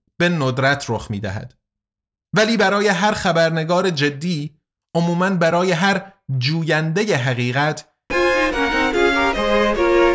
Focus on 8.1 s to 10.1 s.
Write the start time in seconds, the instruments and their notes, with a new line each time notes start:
8.10 cello F4, viola F4, violin C5 G#5
8.33 viola D#4
8.52 cello A#3, viola C#4, violin A#4 F#5
8.70 cello C4, viola D#4
8.92 cello C#4, viola F4, violin G#4 F5
9.14 viola G4, violin A#4
9.33 cello G#3, viola G#4, violin C5 D#5
9.75 cello A#3, viola F4, violin A#4 C#5